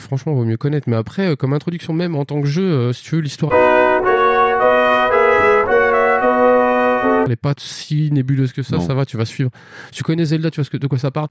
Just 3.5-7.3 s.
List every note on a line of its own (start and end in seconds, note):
3.50 4.02 B3
3.50 4.03 D#4
3.50 4.59 F#4
3.50 4.03 B4
4.03 4.61 A#3
4.03 5.10 F#4
4.03 4.58 C#5
4.59 5.10 B3
4.59 5.65 B4
4.59 5.11 D#5
5.10 5.37 A#3
5.10 5.64 G#4
5.10 5.65 E5
5.39 5.66 G#3
5.65 6.21 A#3
5.65 7.26 F#4
5.65 6.19 C#5
5.65 5.92 F#5
5.92 6.19 E5
6.20 7.01 B3
6.20 7.02 B4
6.20 7.26 D#5
7.01 7.26 C4
7.01 7.26 A4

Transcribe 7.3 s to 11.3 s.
elle est pas si nébuleuse que ça. Non. Ça va, tu vas suivre. Si tu connais Zelda, tu vois ce que, de quoi ça parle.